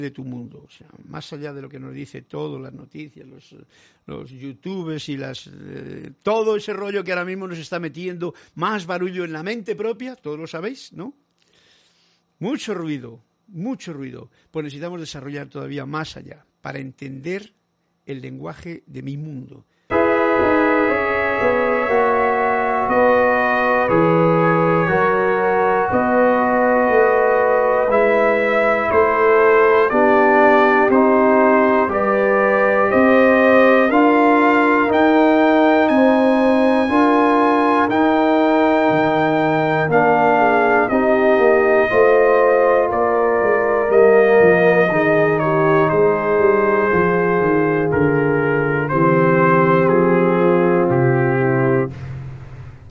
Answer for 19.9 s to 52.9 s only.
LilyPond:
<<
  \new Staff \with { instrumentName = "trumpet" } { \time 4/4 \tempo 4 = 60 e''2. dis''4 | cis''2 dis''2 | e''4 c''4 d''4 c''4 | d''4 dis''4 f''4 g''4 |
gis''2 g''2 | f''4 dis''2 d''4 | dis''4. cis''8 c''2 | ais'4 c''4 gis'4 g'4 | }
  \new Staff \with { instrumentName = "horn" } { \time 4/4 b'4 cis''2 b'4~ | b'4 ais'4 b'2~ | b'4 a'4 g'2 | b'4 c''4 ais'2 |
c''4 ais'2.~ | ais'8 gis'8 g'4 c''4 ais'4~ | ais'4 gis'8 g'8 gis'2~ | gis'4 g'4. f'4 e'8 | }
  \new Staff \with { instrumentName = "trombone" } { \time 4/4 gis'2 fis'2 | gis'4 fis'2. | e'2 d'4 dis'4 | g'2 f'4 dis'4~ |
dis'4 f'4 dis'2 | d'4 dis'4 f'2 | ais4 dis'2 f'4~ | f'4 c'2. | }
  \new Staff \with { instrumentName = "tuba" } { \time 4/4 e'8 dis'8 cis'8 b8 ais4 b4 | e4 fis4 b4 a4 | gis4 a4 b4 c'4 | g4 c'4 d'4 dis'4 |
c'4 d'4 dis'4 dis4 | ais4 c'8 ais8 a4 ais8 gis8 | g8 f8 dis4 gis8 g8 f8 dis8 | d4 e4 f4 c4 | }
>>